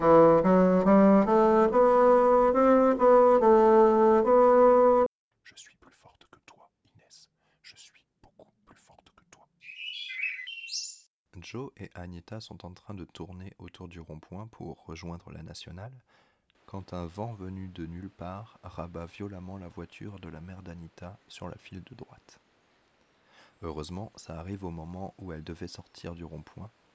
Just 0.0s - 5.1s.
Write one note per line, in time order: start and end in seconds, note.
0.00 0.42 E3
0.43 0.85 F#3
0.85 1.25 G3
1.25 1.67 A3
1.71 2.53 B3
2.53 2.95 C4
2.98 3.40 B3
3.40 4.23 A3
4.23 5.06 B3